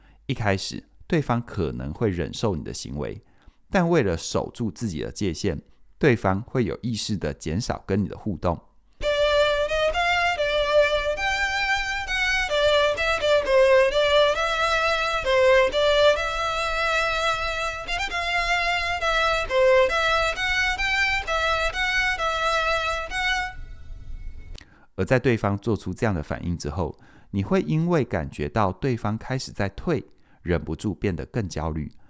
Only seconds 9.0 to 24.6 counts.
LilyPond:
\new Staff \with { instrumentName = "violin" } { \time 4/4 \tempo 4 = 132 d''4. dis''8 f''4 d''4~ | d''8. g''2 fis''4 d''16~ | d''8. e''8 d''8 c''4 d''4 e''16~ | e''4.~ e''16 c''4 d''4 e''16~ |
e''2.~ e''8 f''16 g''16 | f''2 e''4 c''4 | e''4 fis''4 g''4 e''4 | fis''4 e''2 fis''4 | }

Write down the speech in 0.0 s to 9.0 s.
一开始，对方可能会忍受你的行为，但为了守住自己的界限，对方会有意识地减少跟你的互动。